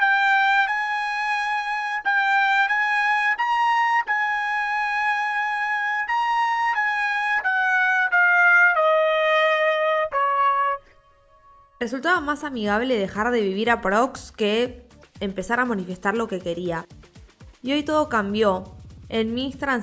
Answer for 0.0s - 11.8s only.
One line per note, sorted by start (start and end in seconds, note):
0.00 0.67 G5
0.67 2.02 G#5
2.04 2.68 G5
2.68 3.35 G#5
3.37 4.04 A#5
4.06 6.07 G#5
6.07 6.74 A#5
6.74 7.42 G#5
7.43 8.11 F#5
8.11 8.75 F5
8.75 10.10 D#5
10.12 10.79 C#5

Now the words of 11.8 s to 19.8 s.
resultaba más amigable dejar de vivir a prox que empezar a manifestar lo que quería. Y hoy todo cambió. En mi Instagram